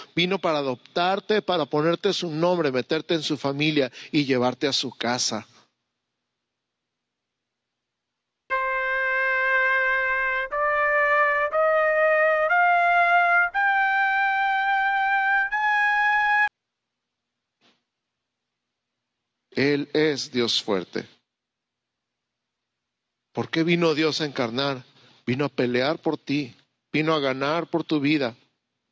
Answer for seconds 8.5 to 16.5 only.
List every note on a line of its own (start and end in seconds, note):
8.50 10.50 C5
10.51 11.51 D5
11.51 12.49 D#5
12.49 13.49 F5
13.53 15.50 G5
15.50 16.48 G#5